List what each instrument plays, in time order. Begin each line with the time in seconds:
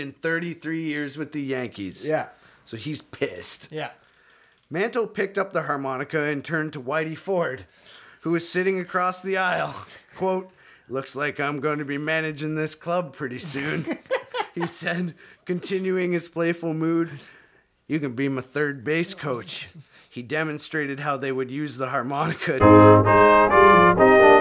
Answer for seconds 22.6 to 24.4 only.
22.60 tuba G#2, trombone C4, horn D#4, trumpet G#4
23.03 tuba G#3, trombone D#4, horn G#4, trumpet C5
23.49 tuba G3, trombone F4, trumpet D5
23.72 tuba F3
23.97 tuba C4, trombone D#4, horn G4, trumpet D#5
24.18 tuba A#3, trombone D4